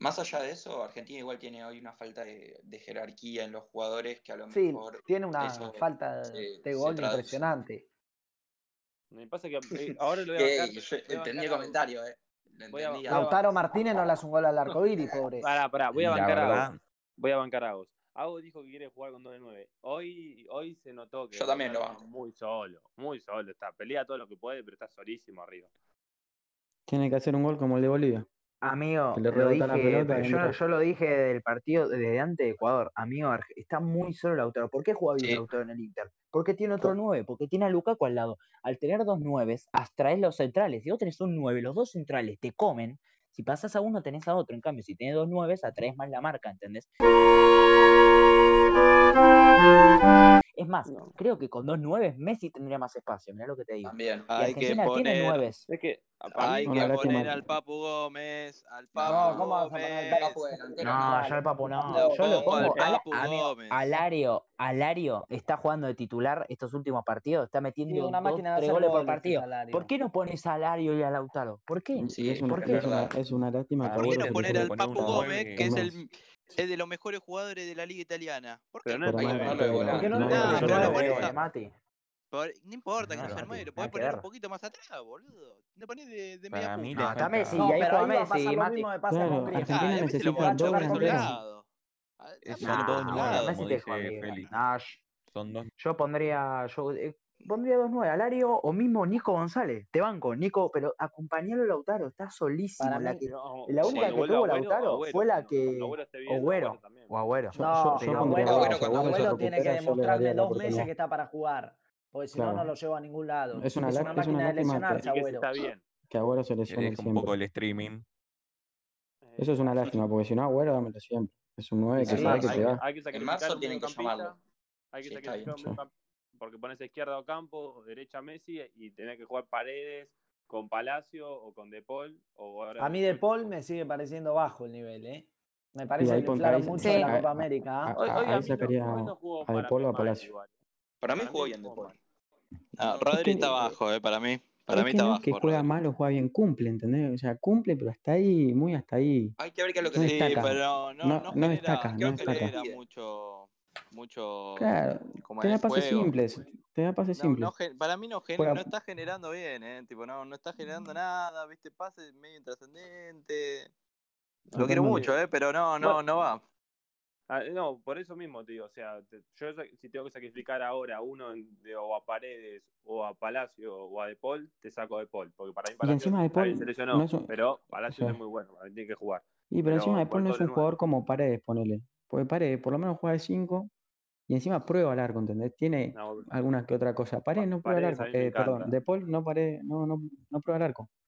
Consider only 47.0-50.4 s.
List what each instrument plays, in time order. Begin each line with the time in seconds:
47.00 bassoon A#3, clarinet F4, oboe C#5, flute A#5
48.71 bassoon B3, oboe D5, flute G#5
49.12 bassoon C4, clarinet E4, oboe C5, flute G5
49.56 bassoon F3, clarinet F4, flute A5
49.77 clarinet E4
49.98 bassoon G3, clarinet D4, oboe B4, flute G5